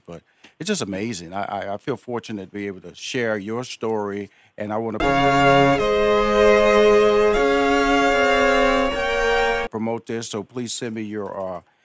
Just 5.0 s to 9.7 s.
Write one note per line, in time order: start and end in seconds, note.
5.00 5.79 C#3
5.00 8.90 G#4
5.00 5.79 C#5
5.00 5.78 F5
5.78 7.35 G#3
5.78 7.34 C5
5.78 7.33 D#5
7.33 8.12 C#4
7.33 9.67 C#5
7.33 8.89 F5
8.12 8.90 C4
8.91 9.67 A#3
8.91 9.67 A#4
8.91 9.67 G5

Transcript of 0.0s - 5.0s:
But it's just amazing. I, I feel fortunate to be able to share your story, and I want to